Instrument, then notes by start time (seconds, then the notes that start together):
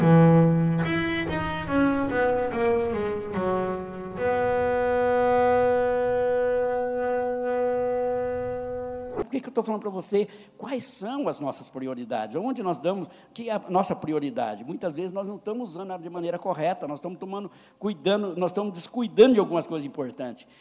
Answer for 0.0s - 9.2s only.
double bass
0.00 E3
0.84 E4
1.28 D#4
1.67 C#4
2.10 B3
2.52 A#3
2.93 G#3
3.34 F#3
4.17 B3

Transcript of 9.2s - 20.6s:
Por que, que eu estou falando para você? Quais são as nossas prioridades? Onde nós damos, que é a nossa prioridade? Muitas vezes nós não estamos usando ela de maneira correta, nós estamos tomando, cuidando, nós estamos descuidando de algumas coisas importantes.